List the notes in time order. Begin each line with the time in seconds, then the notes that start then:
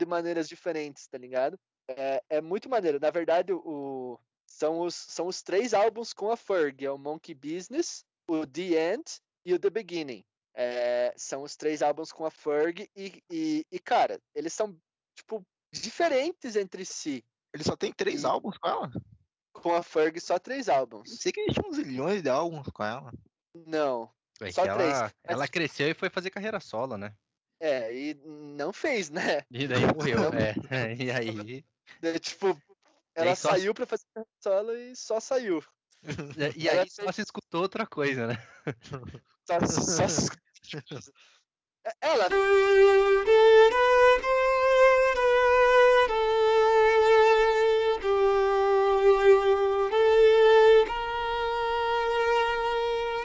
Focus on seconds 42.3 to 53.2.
42.30 G4
43.25 A4
43.71 B4
44.22 C5
45.15 B4
46.07 A4
48.01 G4
49.90 A4
50.87 A#4